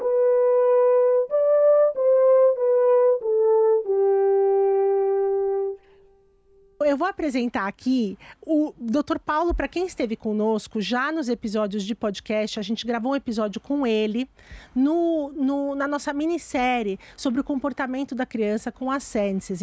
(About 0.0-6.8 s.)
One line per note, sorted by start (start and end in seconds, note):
0.00 1.29 B4
1.29 1.94 D5
1.95 2.55 C5
2.55 3.20 B4
3.21 3.84 A4
3.84 5.78 G4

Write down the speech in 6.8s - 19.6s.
Eu vou apresentar aqui o Dr. Paulo, para quem esteve conosco já nos episódios de podcast, a gente gravou um episódio com ele no, no na nossa minissérie sobre o comportamento da criança com as Senses.